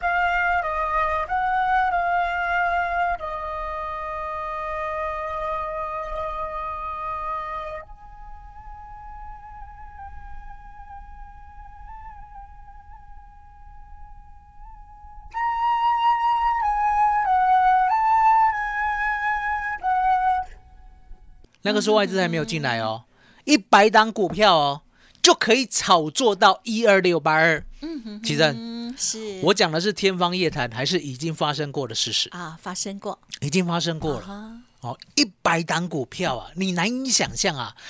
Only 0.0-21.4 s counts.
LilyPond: \new Staff \with { instrumentName = "flute" } { \time 4/4 \tempo 4 = 94 f''4 dis''4 fis''4 f''4~ | f''4 dis''2.~ | dis''1~ | dis''16 gis''2.~ gis''8.~ |
gis''1~ | gis''1 | ais''2 gis''4 fis''4 | a''4 gis''2 fis''4 | }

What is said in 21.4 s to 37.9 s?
那个时候外资还没有进来哦，一百档股票哦，就可以炒作到一二六八二。嗯哼，其实嗯是。我讲的是天方夜谭，还是已经发生过的事实？啊发生过。已经发生过了。啊哦，一百档股票啊，你难以想象啊，